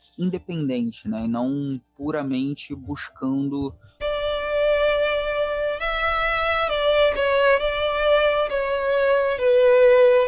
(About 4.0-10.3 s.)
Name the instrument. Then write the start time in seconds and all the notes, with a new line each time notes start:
violin
4.00 D5
5.80 E5
6.69 D5
7.15 C#5
7.59 D5
8.49 C#5
9.38 B4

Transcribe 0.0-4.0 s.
independente, né? E não puramente buscando